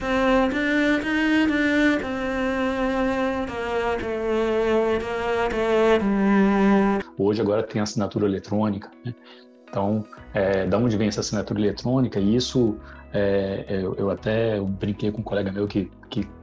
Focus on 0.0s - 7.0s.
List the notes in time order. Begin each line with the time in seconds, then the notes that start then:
0.00 C4
0.52 D4
1.02 D#4
1.48 D4
2.02 C4
3.47 A#3
4.01 A3
5.00 A#3
5.51 A3
6.00 G3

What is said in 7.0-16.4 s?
hoje agora tem assinatura eletrônica. Né? Então, é, da onde vem essa assinatura eletrônica? E isso, é, eu, eu, até brinquei com um colega meu que, que